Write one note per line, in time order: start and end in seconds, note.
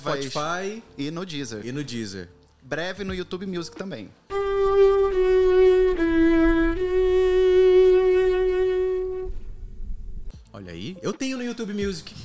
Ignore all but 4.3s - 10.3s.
4.30 5.11 G4
5.11 5.95 F#4
5.97 6.76 E4
6.76 9.26 F#4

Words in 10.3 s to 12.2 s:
Olha aí. Eu tenho no YouTube Music.